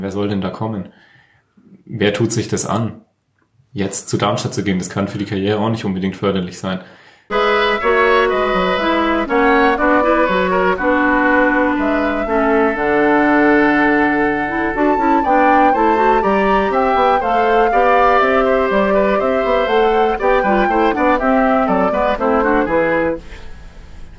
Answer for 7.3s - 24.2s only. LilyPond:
<<
  \new Staff \with { instrumentName = "flute" } { \time 4/4 \tempo 4 = 121 e''2 dis''4 e''4 | fis''4 d''4 cis''4 b'4~ | b'4 e''2 fis''4~ | fis''2. a''4 |
g''4 a''4 ais''4 g''4 | f''2 e''4 d''4 | e''4 fis''4 g''4. fis''8 | e''4 d''4 c''4 b'4 | }
  \new Staff \with { instrumentName = "oboe" } { \time 4/4 b'4 cis''4 b'2 | cis''4 fis'8 b'4 ais'8 fis'4~ | fis'4 b'4 a'2~ | a'1 |
d''4 c''4 d''4 e''4 | c''4 d''4. c''4 b'8 | c''2 d''8 b'8 c''8 d''8 | g'4 a'8 b'8 e'8 fis'8 gis'4 | }
  \new Staff \with { instrumentName = "clarinet" } { \time 4/4 gis'4 fis'2 e'4 | cis'4 d'8 e'8 fis'4 d'4~ | d'2 cis'4 d'4~ | d'2~ d'8 e'8 fis'8 e'8 |
d'4 e'8 fis'8 g'2 | a'4 g'2.~ | g'4 a'4 g'8 f'8 e'8 d'8 | c'4. b8 c'8 d'8 e'4 | }
  \new Staff \with { instrumentName = "bassoon" } { \time 4/4 gis4 ais4 gis8 fis8 gis4 | ais4 b4 fis4 b4~ | b4 gis4 a4 d4~ | d2. d'8 cis'8 |
b4 a4 g4 c'8 b8 | a4 b4 c'4 g4 | c'8 b8 a4 b8 g8 a8 b8 | c'4 fis8 gis8 a4 e4 | }
>>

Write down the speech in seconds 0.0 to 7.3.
Wer soll denn da kommen? Wer tut sich das an? Jetzt zu Darmstadt zu gehen, das kann für die Karriere auch nicht unbedingt förderlich sein,